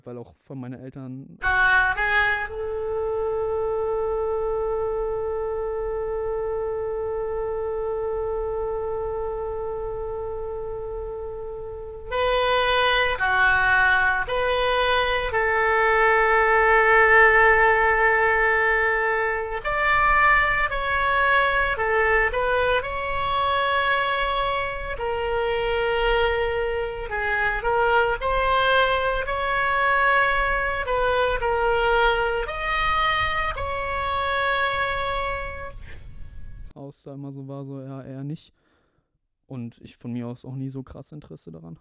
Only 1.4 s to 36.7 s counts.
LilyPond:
\new Staff \with { instrumentName = "oboe" } { \time 4/4 \tempo 4 = 56 fis'8 gis'8 a'2.~ | a'1~ | a'2 b'4 fis'4 | b'4 a'2.~ |
a'4 d''4 cis''4 a'8 b'8 | cis''2 ais'2 | gis'8 ais'8 c''4 cis''4. b'8 | ais'4 dis''4 cis''2 | }